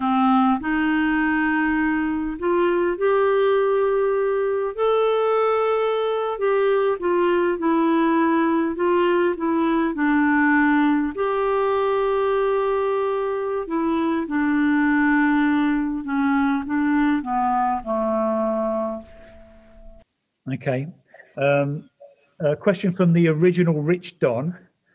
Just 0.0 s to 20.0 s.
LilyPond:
\new Staff \with { instrumentName = "clarinet" } { \time 4/4 \tempo 4 = 101 c'4 dis'2. | f'4 g'2. | a'2~ a'8. g'4 f'16~ | f'8. e'2 f'4 e'16~ |
e'8. d'2 g'4~ g'16~ | g'2. e'4 | d'2. cis'4 | d'4 b4 a2 | }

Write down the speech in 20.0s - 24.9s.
Okay. Um, a question from the original Rich Don.